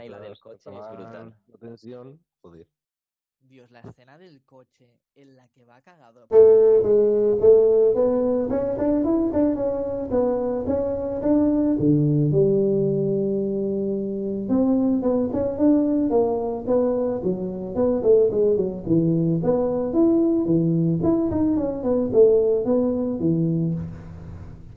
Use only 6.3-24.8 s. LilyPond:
\new Staff \with { instrumentName = "tuba" } { \time 4/4 \tempo 4 = 110 a4 gis4 a4 b4 | cis'8 d'8 e'8 d'8 cis'4 b4 | cis'4 d'4 d4 g4~ | g2. c'4 |
b8 cis'8 d'4 ais4 b4 | fis4 b8 a8 gis8 fis8 e4 | b4 e'4 e4 e'8 dis'8 | cis'8 b8 a4 b4 e4 | }